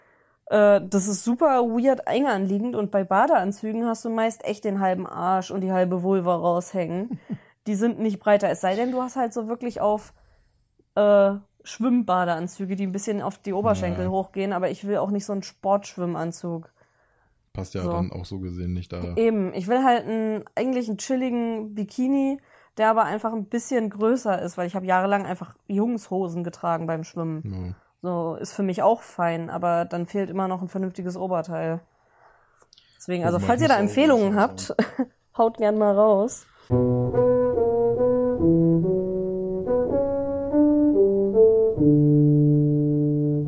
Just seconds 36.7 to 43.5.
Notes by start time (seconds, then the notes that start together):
36.70 B2
37.13 B3
37.55 A#3
37.96 B3
38.39 E3
38.81 F#3
39.66 B3
39.89 C#4
40.51 D4
40.93 G3
41.33 A3
41.77 D3